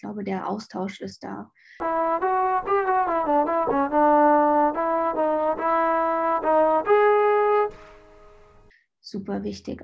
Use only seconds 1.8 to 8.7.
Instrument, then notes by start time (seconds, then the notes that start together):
trombone
1.80 E4
2.21 F#4
2.67 G4
2.86 F#4
3.07 E4
3.26 D4
3.46 E4
3.70 C#4
3.90 D4
4.74 E4
5.15 D#4
5.58 E4
6.43 D#4
6.86 G#4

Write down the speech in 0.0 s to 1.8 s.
glaube, der Austausch ist da